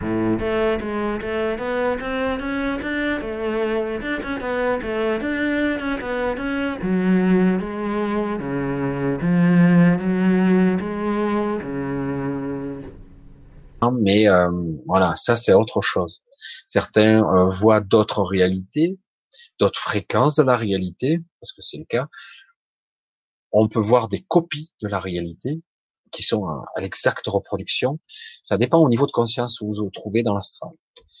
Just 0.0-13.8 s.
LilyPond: \new Staff \with { instrumentName = "cello" } { \time 4/4 \tempo 4 = 150 a,4 a4 gis4 a4 | b4 c'4 cis'4 d'4 | a2 d'8 cis'8 b4 | a4 d'4. cis'8 b4 |
cis'4 fis2 gis4~ | gis4 cis2 f4~ | f4 fis2 gis4~ | gis4 cis2. | }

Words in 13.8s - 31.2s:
Mais euh, voilà, ça c'est autre chose. Certains euh, voient d'autres réalités, d'autres fréquences de la réalité, parce que c'est le cas. On peut voir des copies de la réalité qui sont à, l'exacte reproduction. Ça dépend au niveau de conscience où vous vous trouvez dans l'astral.